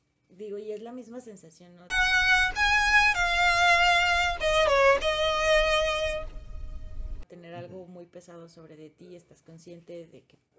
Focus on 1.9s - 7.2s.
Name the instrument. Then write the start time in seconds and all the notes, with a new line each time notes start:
violin
1.90 F#5
2.55 G#5
3.14 F5
4.40 D#5
4.67 C#5
5.01 D#5